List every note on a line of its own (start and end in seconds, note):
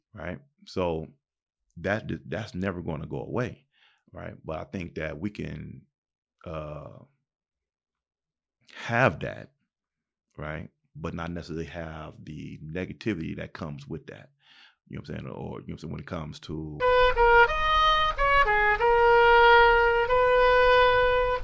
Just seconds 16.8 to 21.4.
16.80 17.13 B4
17.16 17.47 A#4
17.47 18.12 D#5
18.17 18.45 C#5
18.45 18.78 G#4
18.79 20.08 A#4
20.08 21.38 B4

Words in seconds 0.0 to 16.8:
right? So that that's never going to go away, right? But I think that we can uh, have that, right? But not necessarily have the negativity that comes with that. You know what I'm saying? Or you know what I'm saying when it comes to